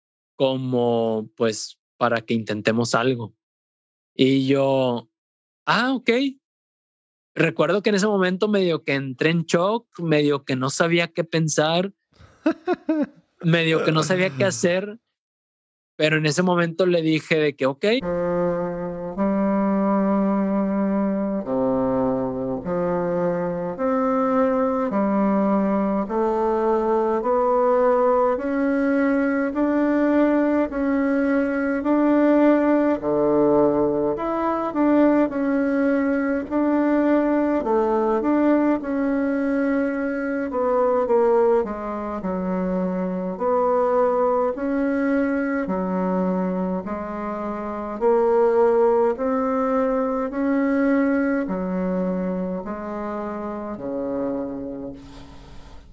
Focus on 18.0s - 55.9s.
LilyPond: \new Staff \with { instrumentName = "bassoon" } { \time 4/4 \tempo 4 = 52 f4 g2 c4 | f4 c'4 g4 a4 | b4 cis'4 d'4 cis'4 | d'4 d4 e'8 d'8 cis'4 |
d'4 a8 d'8 cis'4. b8 | ais8 gis8 fis4 b4 cis'4 | fis4 gis4 ais4 c'4 | cis'4 fis4 gis4 cis4 | }